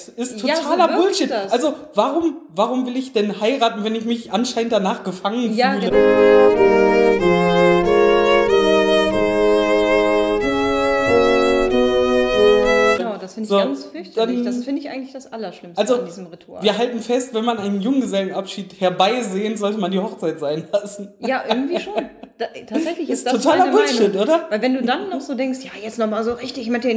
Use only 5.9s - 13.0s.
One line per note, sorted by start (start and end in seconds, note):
5.90 6.54 G#3
5.90 6.51 C4
5.90 7.17 D#4
5.90 6.55 G#4
6.51 7.20 G3
6.51 7.16 A#3
6.51 7.19 A#4
7.17 7.83 F3
7.17 8.49 F4
7.17 7.81 G#4
7.17 7.83 C5
7.83 8.46 G#3
7.83 9.11 A#4
7.83 8.48 C#5
8.46 9.11 G3
8.46 10.41 D#4
8.46 9.11 D#5
9.11 10.42 G#3
9.11 11.05 G#4
9.11 10.40 C5
10.40 11.70 C#4
10.40 11.06 C#4
10.40 11.69 E5
11.07 11.71 A#3
11.07 12.32 F#4
11.70 12.34 B3
11.70 12.98 B3
11.70 12.65 D#5
12.32 12.98 G#3
12.32 12.96 G#4
12.65 12.97 E5